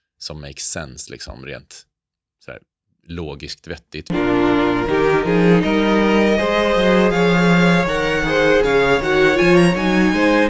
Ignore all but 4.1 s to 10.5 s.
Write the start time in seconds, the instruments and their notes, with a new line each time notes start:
4.10 viola D4, violin F4 A#4
4.16 cello A#2
4.88 cello D#3, viola D#4, violin G4
5.24 cello F3, violin G#4
5.61 cello G3, violin A#4 D#5
6.36 cello G#3, viola G#4, violin C5
6.75 cello F#3
7.10 cello F3, violin C#5 F5
7.85 cello D#3, viola A#4, violin F#5
8.24 viola G#4, violin C5
8.62 cello C#3, violin C#5 F5
9.00 cello D#3, viola F#4, violin F#5
9.33 viola F4, violin G#5
9.41 cello F3
9.56 violin A#5
9.75 cello F#3, viola D#4, violin G#5
10.12 cello G#3, violin C5